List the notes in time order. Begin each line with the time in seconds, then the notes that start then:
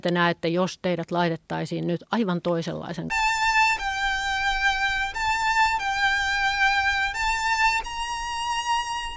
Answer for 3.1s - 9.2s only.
3.10 A5
3.78 G5
5.14 A5
5.79 G5
7.13 A5
7.84 A#5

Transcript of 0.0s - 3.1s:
te näette, jos teidät laitettaisiin nyt aivan toisenlaisen